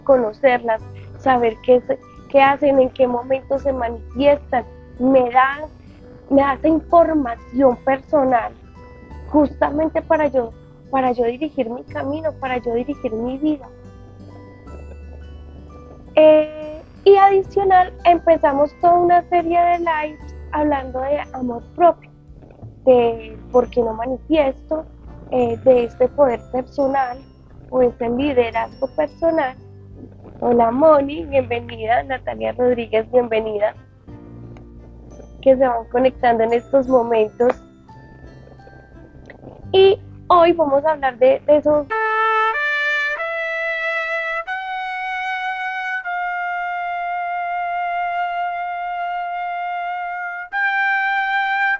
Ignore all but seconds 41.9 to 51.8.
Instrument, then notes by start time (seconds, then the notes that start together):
trumpet
41.90 A4
42.53 D5
43.17 E5
44.46 F#5
46.03 F5
50.51 G5